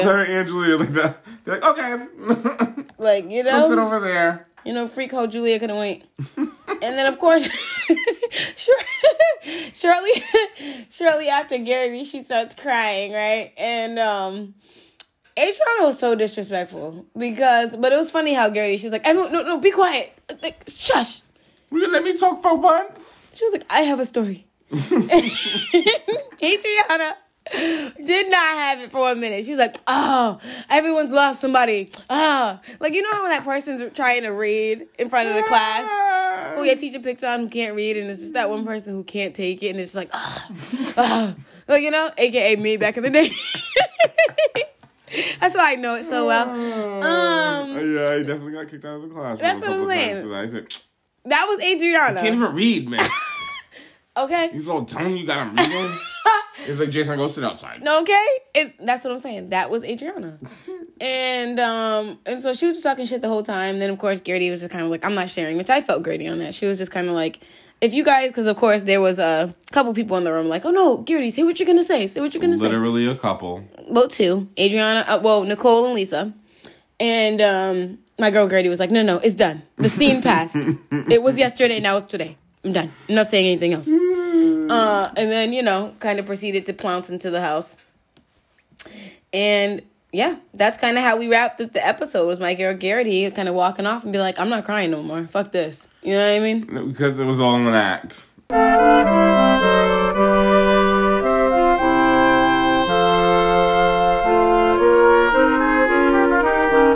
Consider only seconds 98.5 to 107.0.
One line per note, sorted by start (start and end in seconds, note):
98.50 99.02 A3
98.50 98.77 C4
98.50 98.77 A4
98.50 99.03 F5
98.77 99.06 D4
98.77 99.05 B4
99.02 99.57 G3
99.02 100.14 C5
99.02 99.57 E5
99.09 99.35 E4
99.35 99.60 C4
99.60 100.14 F#3
99.60 100.15 A4
99.60 99.87 D#5
99.87 101.21 D5
100.14 101.21 G3
100.14 101.52 G4
100.14 101.23 B4
101.21 101.76 C4
101.21 104.79 C5
101.21 101.48 E5
101.50 101.78 F4
101.50 101.77 F5
101.77 102.86 C3
101.77 102.87 E4
101.77 102.86 G5
102.86 104.22 F3
102.86 104.24 A4
102.86 104.76 F5
104.23 104.77 A3
104.23 105.31 F4
104.76 105.33 A#3
104.76 105.59 A#4
104.76 105.30 C#5
105.31 105.88 C4
105.31 105.85 D#4
105.31 105.87 C5
105.59 106.12 G#4
105.85 106.40 C#4
105.85 106.40 F4
105.85 106.95 A#4
106.12 106.25 G4
106.29 106.43 F4
106.40 106.67 D#4
106.40 106.95 G4
106.69 106.95 D#3
106.69 106.95 C#4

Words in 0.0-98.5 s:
her and Julia like that. They're like, okay. Like, you know. Go sit over there. you know, freak hoe Julia couldn't wait. and then, of course, shortly, shortly after Gary, she starts crying, right? And um, Adriana was so disrespectful because, but it was funny how Gary, she was like, "Everyone, no, no, be quiet, like, shush." Will you let me talk for once? She was like, "I have a story." Adriana did not have it for one minute. She was like, "Oh, everyone's lost somebody." Ah, like you know how when that person's trying to read in front of the class, who your teacher picks on who can't read, and it's just that one person who can't take it, and it's just like, ah, ah, like you know, aka me back in the day. That's why I know it so well. Um, yeah, I definitely got kicked out of the class. That's what I'm saying. I said, that was Adriana. I can't even read, man. Okay. He's all telling you got him reading. It's like Jason, go sit outside. No, okay, it, that's what I'm saying. That was Adriana, and um, and so she was just talking shit the whole time. Then of course Guerdy was just kind of like, I'm not sharing, which I felt Guerdy on that. She was just kind of like, if you guys, because of course there was a couple people in the room like, oh no, Guerdy, say what you're gonna say, say what you're gonna say. Literally a couple. Both two, Adriana, uh, well Nicole and Lisa, and um, my girl Guerdy was like, no, no, it's done. The scene passed. it was yesterday, now it's today. I'm done. I'm not saying anything else. Uh, and then, you know, kind of proceeded to pounce into the house. And yeah, that's kind of how we wrapped up the episode. Was my girl Garrity kind of walking off and be like, "I'm not crying no more. Fuck this." You know what I mean? Because it was all an act.